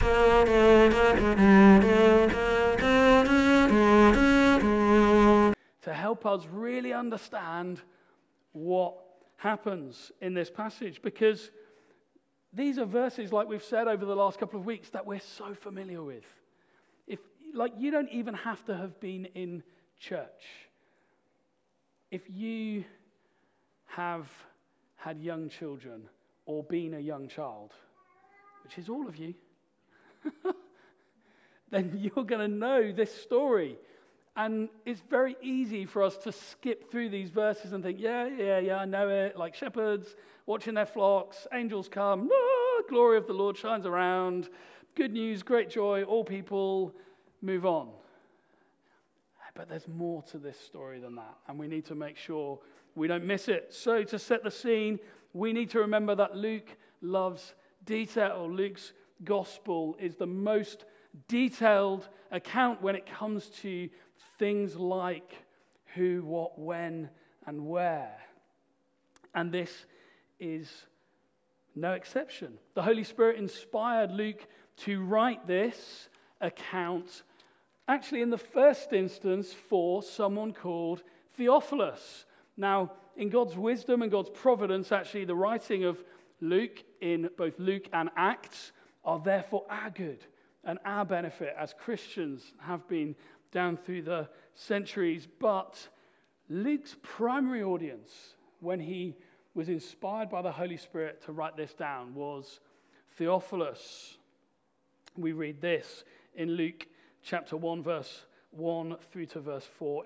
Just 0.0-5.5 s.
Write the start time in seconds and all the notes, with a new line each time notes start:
0.01 A#3
0.46 A3
0.91 A#3
1.19 G#3
1.37 G3
1.82 A3
2.32 A#3
2.81 C4
3.26 C#4
3.69 G#3
4.14 C#4
4.61 G#3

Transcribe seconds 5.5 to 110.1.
to help us really understand what happens in this passage. Because these are verses, like we've said over the last couple of weeks, that we're so familiar with. If, like, you don't even have to have been in church. If you have had young children or been a young child, which is all of you, then you're going to know this story. And it's very easy for us to skip through these verses and think, yeah, yeah, yeah, I know it. Like shepherds watching their flocks, angels come, ah, glory of the Lord shines around, good news, great joy, all people move on. But there's more to this story than that, and we need to make sure we don't miss it. So, to set the scene, we need to remember that Luke loves detail. Luke's gospel is the most detailed account when it comes to things like who, what, when, and where. And this is no exception. The Holy Spirit inspired Luke to write this account, actually, in the first instance, for someone called Theophilus. Now, in God's wisdom and God's providence, actually, the writing of Luke in both Luke and Acts are therefore our good and our benefit as Christians have been down through the centuries. But Luke's primary audience, when he was inspired by the Holy Spirit to write this down, was Theophilus. We read this in Luke chapter 1, verse 1 through to verse 4.